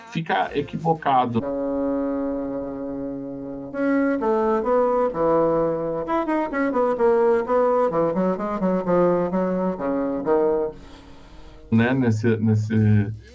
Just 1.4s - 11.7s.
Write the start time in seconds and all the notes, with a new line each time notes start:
1.40 C#3
3.72 C#4
4.20 A3
4.62 B3
5.13 E3
6.06 E4
6.26 D#4
6.51 C#4
6.71 B3
6.97 A#3
7.46 B3
7.90 E3
8.14 F#3
8.37 G#3
8.60 F#3
8.85 F3
9.30 F#3
9.77 C#3
10.24 D#3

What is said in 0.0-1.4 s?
fica equivocado,